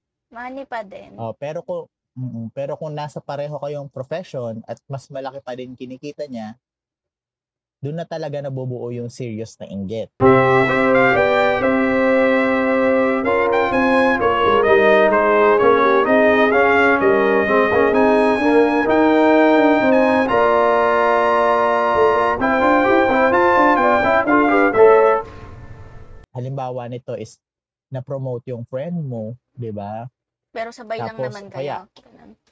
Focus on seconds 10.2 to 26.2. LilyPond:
<<
  \new Staff \with { instrumentName = "trumpet" } { \time 4/4 \tempo 4 = 128 e''4. f''8 g''4 e''4~ | e''2~ e''8 f''8 g''8 gis''8~ | gis''8 cis''4 dis''4 c''4 cis''8~ | cis''8 dis''4 f''4 dis''4.~ |
dis''8 gis''2 g''4.~ | g''8. gis''8. ais''2~ ais''8~ | ais''2 g''2 | a''4 g''4 f''4 e''4 | }
  \new Staff \with { instrumentName = "horn" } { \time 4/4 g'4 c''4 d''4 c''4~ | c''2~ c''8 ais'4 c''8~ | c''8 ais'2 gis'4. | g'8 gis'2 ais'4 gis'8~ |
gis'4. ais'2~ ais'8~ | ais'8 c''4 d''2~ d''8~ | d''2 c''2~ | c''4 d''8 e''8 a'8 b'8 cis''4 | }
  \new Staff \with { instrumentName = "trombone" } { \time 4/4 c'4 g'2.~ | g'2~ g'8 f'4.~ | f'4. dis'2 cis'8~ | cis'8 dis'4 cis'2 c'8 |
cis'8 dis'4 ais4 dis'4.~ | dis'4. f'2~ f'8~ | f'2 e'8 f'8 g'8 e'8 | f'4. e'8 f'8 g'8 a'4 | }
  \new Staff \with { instrumentName = "tuba" } { \time 4/4 c4 c'4 b4 c'4~ | c'2~ c'8 cis'4 c'8~ | c'8 ais8 gis8 g4 gis4 ais8~ | ais8 c'4 cis'4 g4 gis8 |
ais8 c'4 d'4 dis'4. | d'8 c'4 ais2~ ais8~ | ais4 a8 ais8 c'8 d'8 e'8 c'8 | f'8 d'8 b8 cis'8 d'4 a4 | }
>>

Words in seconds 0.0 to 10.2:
Money pa din. Oh, pero kung mm, pero kung nasa pareho kayong profession at mas malaki pa din kinikita niya, doon na talaga nabubuo yung serious na inggit.